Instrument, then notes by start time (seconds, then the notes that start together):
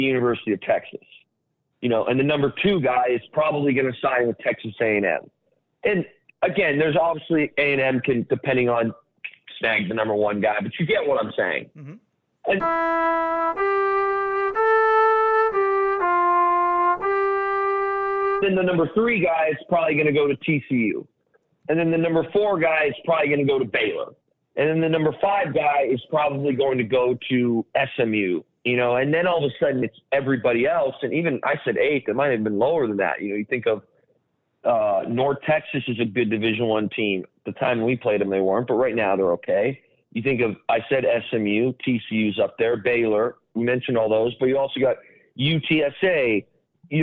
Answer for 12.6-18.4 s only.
trombone
12.60 E4
13.56 G4
14.54 A4
15.52 G4
16.00 F4
17.01 G4